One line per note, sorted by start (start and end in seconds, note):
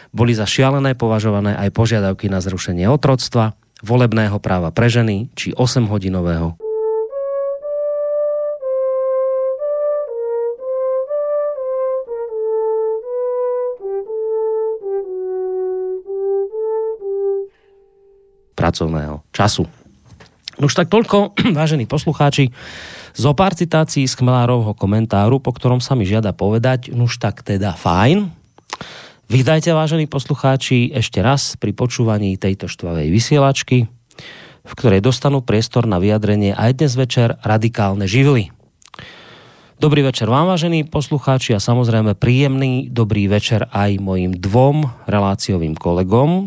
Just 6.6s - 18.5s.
6.60 7.09 A4
7.09 7.59 C#5
7.61 8.60 D5
8.60 9.58 C5
9.58 10.07 D5
10.07 10.57 A#4
10.58 11.06 C5
11.06 11.55 D5
11.55 12.05 C5
12.07 12.28 A#4
12.28 13.02 A4
13.02 13.77 B4
13.80 14.04 G4
14.06 14.80 A4
14.81 15.03 G4
15.03 16.02 F#4
16.05 16.49 G4
16.49 16.99 A4
17.00 17.49 G4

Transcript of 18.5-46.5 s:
pracovného času. Už tak toľko, vážení poslucháči, zo pár citácií z Chmelárovho komentáru, po ktorom sa mi žiada povedať, už tak teda fajn, Vítajte, vážení poslucháči, ešte raz pri počúvaní tejto štvavej vysielačky, v ktorej dostanú priestor na vyjadrenie aj dnes večer radikálne živly. Dobrý večer vám, vážení poslucháči, a samozrejme príjemný dobrý večer aj mojim dvom reláciovým kolegom,